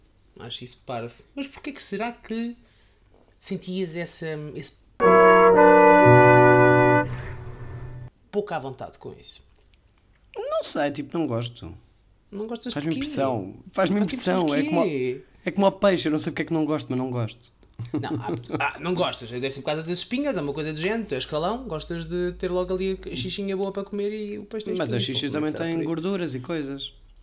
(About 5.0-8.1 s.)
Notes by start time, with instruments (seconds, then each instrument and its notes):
5.00 tuba F#3, trombone E4, horn A#4, trumpet C#5
5.53 trombone D4, trumpet B4
5.99 tuba B2, horn F#4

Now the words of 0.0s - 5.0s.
acho isso parvo. Mas porquê que será que sentias essa, esse